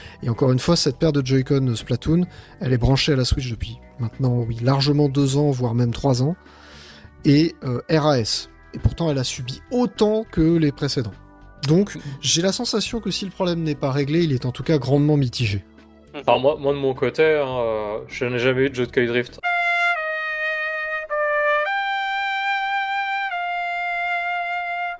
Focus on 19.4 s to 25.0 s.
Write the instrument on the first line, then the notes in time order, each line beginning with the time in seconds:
trumpet
19.43 F5
19.95 D#5
21.09 D5
21.65 G5
23.30 F5